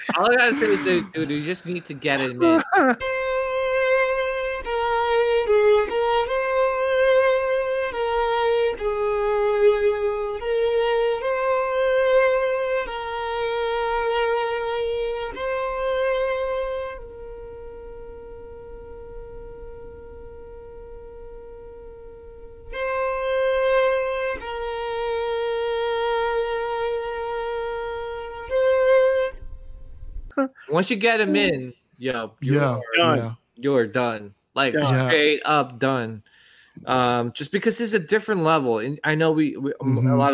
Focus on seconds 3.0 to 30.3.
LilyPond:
\new Staff \with { instrumentName = "violin" } { \time 4/4 \tempo 4 = 73 c''2 ais'4 gis'8 ais'8 | c''2 ais'4 gis'4~ | gis'4 ais'4 c''2 | ais'2. c''4~ |
c''4 ais'2.~ | ais'1 | c''2 ais'2~ | ais'2. c''4 | }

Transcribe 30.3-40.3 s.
once you get him in yo you're Yeah, done. yeah, you're done. Like Done. Yeah. straight up done. Um, just because it's a different level, and I know we, we um, a lot